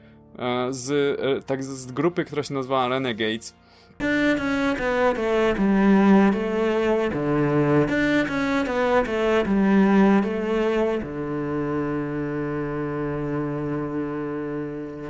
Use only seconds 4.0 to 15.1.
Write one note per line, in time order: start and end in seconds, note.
4.00 4.37 D4
4.37 4.76 C#4
4.78 5.15 B3
5.15 5.54 A3
5.57 6.33 G3
6.33 7.11 A3
7.13 7.88 D3
7.88 8.27 D4
8.28 8.66 C#4
8.66 9.05 B3
9.06 9.45 A3
9.45 10.23 G3
10.23 11.01 A3
11.02 15.10 D3